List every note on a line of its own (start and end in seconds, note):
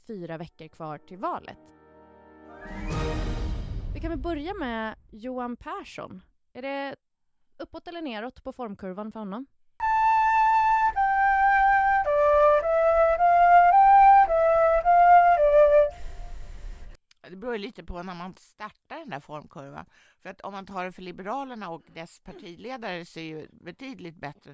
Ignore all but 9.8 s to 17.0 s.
9.80 10.91 A5
10.95 12.05 G5
12.05 12.60 D5
12.61 13.17 E5
13.17 13.71 F5
13.71 14.26 G5
14.27 14.82 E5
14.83 15.37 F5
15.37 15.92 D5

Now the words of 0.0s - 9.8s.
fyra veckor kvar till valet? Vi kan väl börja med Johan Persson. Är det uppåt eller neråt på formkurvan för honom?